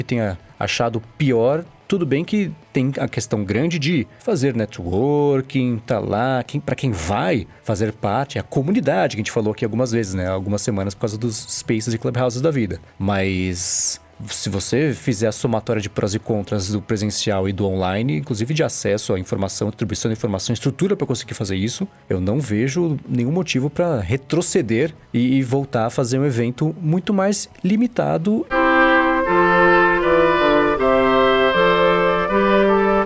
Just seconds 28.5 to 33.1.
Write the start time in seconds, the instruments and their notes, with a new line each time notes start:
28.50 bassoon C4, clarinet E4, oboe G4, flute C5
29.25 bassoon F3, clarinet F4, oboe A4
30.01 bassoon E3, oboe B4, flute D5
30.39 bassoon D3
30.76 bassoon C3, clarinet G4, oboe C5, flute E5
31.52 bassoon F3, clarinet A4, flute D5
32.28 bassoon G3, clarinet G4, oboe B4
32.68 oboe A4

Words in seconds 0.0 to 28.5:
tenha achado pior tudo bem que tem a questão grande de fazer networking, tá lá, quem, para quem vai fazer parte, é a comunidade que a gente falou aqui algumas vezes, né? Algumas semanas por causa dos spaces e clubhouses da vida. Mas se você fizer a somatória de prós e contras do presencial e do online, inclusive de acesso à informação, distribuição de informação, estrutura para conseguir fazer isso, eu não vejo nenhum motivo para retroceder e, e, voltar a fazer um evento muito mais limitado